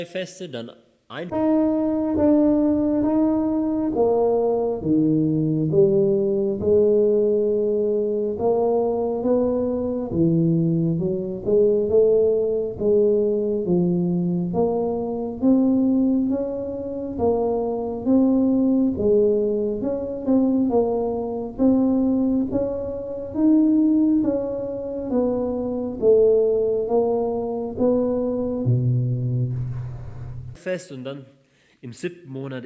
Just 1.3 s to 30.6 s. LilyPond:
\new Staff \with { instrumentName = "tuba" } { \time 4/4 \tempo 4 = 68 dis'4 d'4 dis'4 ais4 | dis4 g4 gis2 | ais4 b4 e4 fis8 gis8 | a4 gis4 f4 ais4 |
c'4 cis'4 ais4 c'4 | gis4 cis'8 c'8 ais4 c'4 | cis'4 dis'4 cis'4 b4 | a4 ais4 b4 b,4 | }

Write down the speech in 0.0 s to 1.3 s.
Feste, dann ein